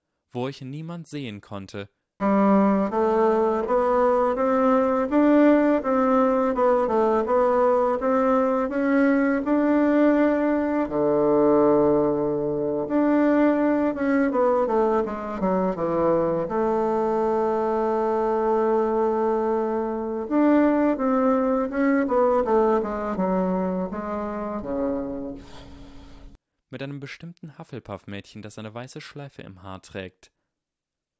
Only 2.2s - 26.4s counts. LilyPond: \new Staff \with { instrumentName = "bassoon" } { \time 4/4 \tempo 4 = 83 g4 a4 b4 c'4 | d'4 c'4 b8 a8 b4 | c'4 cis'4 d'2 | d2~ d8. d'4~ d'16~ |
d'16 cis'8 b8 a8 gis8 fis8 e4 a16~ | a1~ | a4 d'4 c'4 cis'8 b8 | a8 gis8 fis4 gis4 cis4 | }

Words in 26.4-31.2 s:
mit einem bestimmten Hufflepuff-Mädchen, das eine weiße Schleife im Haar trägt.